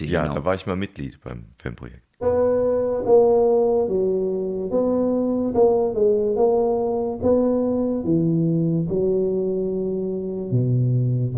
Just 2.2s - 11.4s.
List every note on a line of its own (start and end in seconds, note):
2.21 3.04 B3
3.05 3.87 A#3
3.87 4.70 F#3
4.70 5.54 B3
5.54 5.94 A#3
5.94 6.36 G#3
6.36 7.19 A#3
7.22 8.04 B3
8.04 8.87 E3
8.89 10.51 F#3
10.51 11.34 B2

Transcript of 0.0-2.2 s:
Ja, genau. da war ich mal Mitglied beim Fanprojekt.